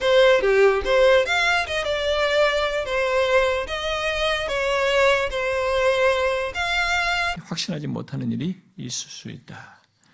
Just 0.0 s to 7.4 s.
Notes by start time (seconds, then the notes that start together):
0.01 C5
0.41 G4
0.84 C5
1.25 F5
1.66 D#5
1.84 D5
2.85 C5
3.67 D#5
4.47 C#5
5.30 C5
6.54 F5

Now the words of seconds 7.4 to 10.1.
확신하지 못하는 일이 있을 수 있다.